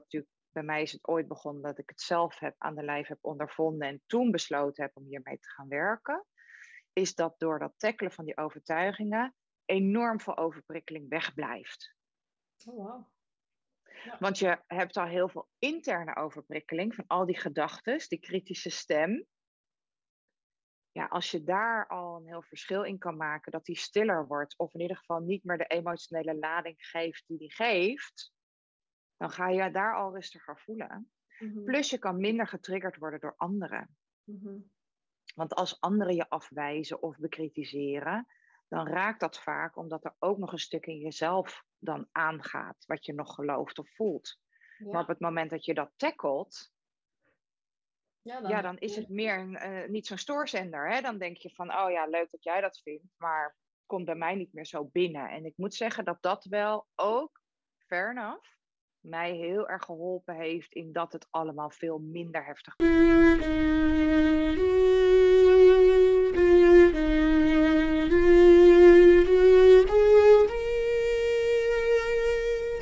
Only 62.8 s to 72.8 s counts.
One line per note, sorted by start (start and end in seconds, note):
62.80 63.39 E4
63.40 64.56 D#4
64.56 66.33 F#4
66.35 66.93 F4
66.93 68.10 D#4
68.10 69.25 F4
69.25 69.84 F#4
69.88 70.47 G#4
70.48 72.81 A#4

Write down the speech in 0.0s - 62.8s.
natuurlijk, bij mij is het ooit begonnen dat ik het zelf heb aan de lijf heb ondervonden en toen besloten heb om hiermee te gaan werken, is dat door dat tackelen van die overtuigingen enorm veel overprikkeling wegblijft. Oh, wow. Want je hebt al heel veel interne overprikkeling van al die gedachten, die kritische stem. Ja, als je daar al een heel verschil in kan maken, dat die stiller wordt, of in ieder geval niet meer de emotionele lading geeft die die geeft, dan ga je daar al rustiger voelen. Mhm. Plus je kan minder getriggerd worden door anderen. Mhm. Want als anderen je afwijzen of bekritiseren, dan raakt dat vaak omdat er ook nog een stuk in jezelf dan aangaat, wat je nog gelooft of voelt. Maar op het moment dat je dat tackelt, ja, dan, ja, dan is het meer uh, niet zo'n stoorzender. Hè? Dan denk je van, oh ja, leuk dat jij dat vindt, maar komt bij mij niet meer zo binnen. En ik moet zeggen dat dat wel ook, fair enough, mij heel erg geholpen heeft in dat het allemaal veel minder heftig